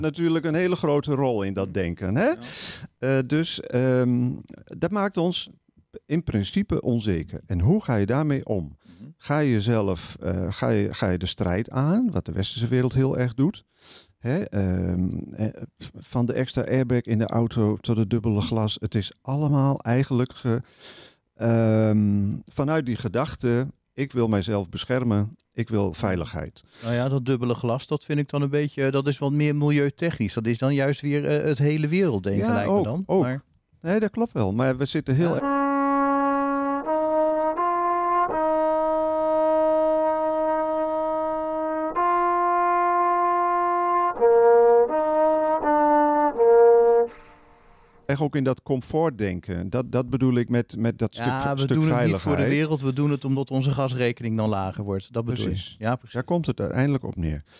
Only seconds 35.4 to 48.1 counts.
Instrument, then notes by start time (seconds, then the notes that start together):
trombone
35.40 C#4
36.84 D#4
37.56 F4
38.30 D#4
41.95 F4
44.18 A#3
44.88 D#4
45.63 D4
46.34 A#3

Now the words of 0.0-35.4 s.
natuurlijk een hele grote rol in dat denken. Hè? Ja. Eh, dus ehm, dat maakt ons in principe onzeker. En hoe ga je daarmee om? Mhm. Ga je jezelf, eh, ga, je, ga je de strijd aan, wat de westerse wereld heel erg doet. Hè, ehm, eh, van de extra airbag in de auto tot het dubbele glas. Het is allemaal eigenlijk ge- ehm, vanuit die gedachte, ik wil mijzelf beschermen, ik wil veiligheid. Nou ja, dat dubbele glas, dat vind ik dan een beetje, dat is wat meer milieutechnisch. Dat is dan juist weer eh, het hele werelddenken Ja, lijkt ook, dan. ook. Maar, Nee, dat klopt wel. Maar we zitten heel Ja.